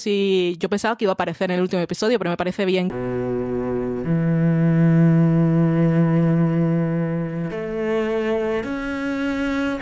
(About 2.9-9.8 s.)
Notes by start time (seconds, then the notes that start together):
2.90 B2
4.04 E3
7.50 A3
8.63 C#4